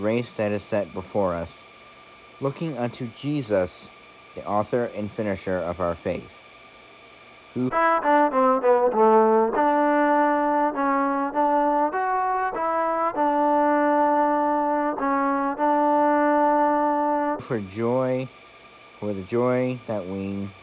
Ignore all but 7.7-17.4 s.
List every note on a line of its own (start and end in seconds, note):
7.71 8.01 E4
8.03 8.31 D4
8.31 8.61 C4
8.61 8.91 B3
8.92 9.53 A3
9.55 10.73 D4
10.73 11.33 C#4
11.33 11.92 D4
11.92 12.53 F#4
12.55 13.15 E4
13.15 14.96 D4
14.99 15.57 C#4
15.57 17.39 D4